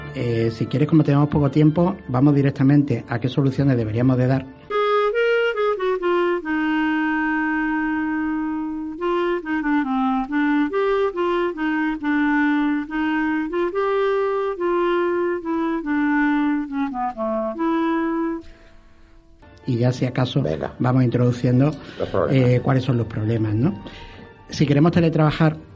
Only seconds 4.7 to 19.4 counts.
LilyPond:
\new Staff \with { instrumentName = "clarinet" } { \time 4/4 \tempo 4 = 140 gis'4 ais'4 gis'8 fis'8 f'4 | dis'1~ | dis'2 f'4 dis'8 d'8 | c'4 d'4 g'4 f'4 |
dis'4 d'2 dis'4~ | dis'8 f'8 g'2 f'4~ | f'4 e'4 d'2 | cis'8 b8 a4 e'2 | }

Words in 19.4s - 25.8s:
y ya si acaso vamos introduciendo eh, cuáles son los problemas, ¿no? Si queremos teletrabajar,